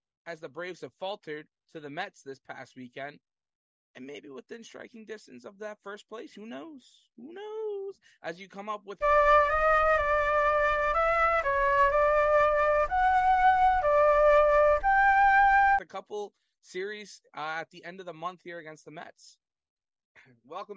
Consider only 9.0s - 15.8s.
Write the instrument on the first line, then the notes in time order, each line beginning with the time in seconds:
flute
9.01 D5
9.49 D#5
9.97 D5
10.94 E5
11.43 C#5
11.90 D5
12.88 F#5
13.81 D5
14.82 G5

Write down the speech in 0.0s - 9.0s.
as the Braves have faltered to the Mets this past weekend. And maybe within striking distance of that first place. Who knows? Who knows? As you come up with